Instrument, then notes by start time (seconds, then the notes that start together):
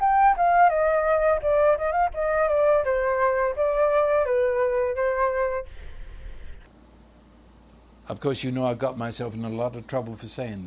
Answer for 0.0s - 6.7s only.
flute
0.00 G5
0.36 F5
0.69 D#5
1.42 D5
1.77 D#5
1.91 F5
2.14 D#5
2.48 D5
2.84 C5
3.56 D5
4.25 B4
4.95 C5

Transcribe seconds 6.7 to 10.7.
of course, you know I got myself in a lot of trouble for saying